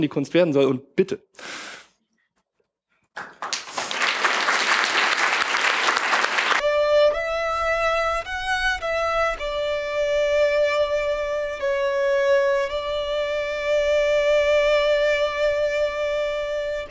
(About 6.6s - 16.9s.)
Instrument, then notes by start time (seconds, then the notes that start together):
violin
6.60 D5
7.13 E5
8.25 F#5
8.81 E5
9.39 D5
11.59 C#5
12.70 D5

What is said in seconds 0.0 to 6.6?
die Kunst werden soll und bitte.